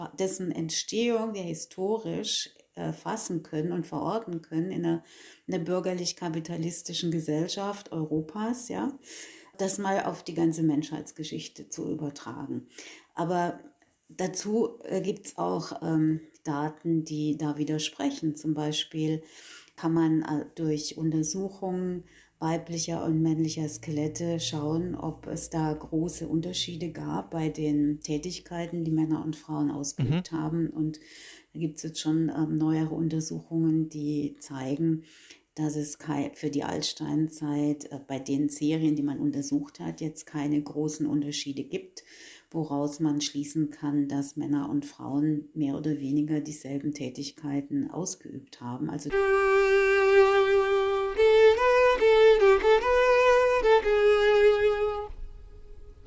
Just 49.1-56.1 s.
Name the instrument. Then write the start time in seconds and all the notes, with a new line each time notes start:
violin
49.10 G4
51.16 A4
51.57 B4
52.00 A4
52.39 G4
52.62 A4
52.80 B4
53.62 A4
53.83 G#4